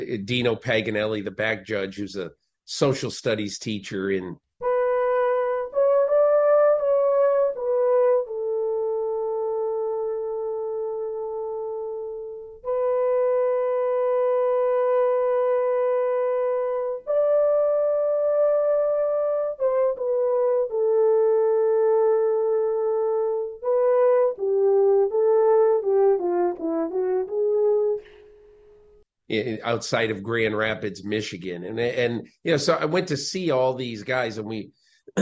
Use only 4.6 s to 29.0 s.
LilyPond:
\new Staff \with { instrumentName = "horn" } { \time 4/4 \tempo 4 = 82 b'4. cis''8 d''4 cis''4 | b'4 a'2.~ | a'2. b'4~ | b'1~ |
b'4 d''2.~ | d''8 c''8 b'4 a'2~ | a'2 b'4 g'4 | a'4 g'8 f'8 e'8 fis'8 gis'4 | }